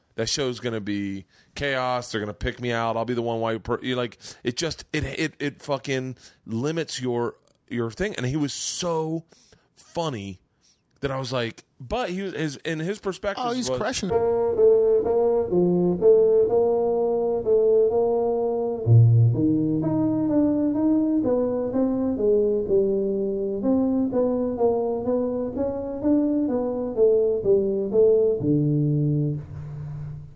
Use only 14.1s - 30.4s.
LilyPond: \new Staff \with { instrumentName = "tuba" } { \time 4/4 \tempo 4 = 126 ais4 a4 ais4 f4 | a4 ais2 a4 | ais2 ais,4 dis4 | dis'4 d'4 dis'4 b4 |
c'4 gis4 g2 | c'4 b4 ais4 b4 | cis'4 d'4 b4 a4 | g4 a4 d2 | }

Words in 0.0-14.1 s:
that show's going to be chaos they're going to pick me out i'll be the one white person you like it just it it it fucking limits your your thing and he was so funny that i was like but he was his in his perspective Oh, he's was, crushing